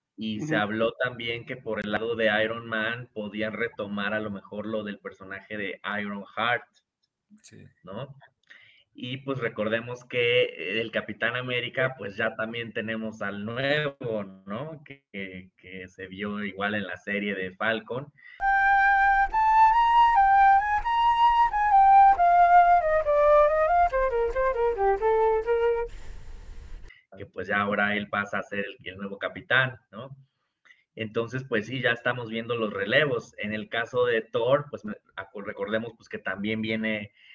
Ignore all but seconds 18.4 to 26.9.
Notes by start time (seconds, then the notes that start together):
18.40 G5
19.31 A5
19.72 A#5
20.15 G5
20.58 G#5
20.83 A#5
21.51 G#5
21.71 G5
22.16 F5
22.81 D#5
23.04 D5
23.47 D#5
23.67 F5
23.91 C5
24.10 A#4
24.34 C5
24.53 A#4
24.75 G4
25.00 A4
25.45 A#4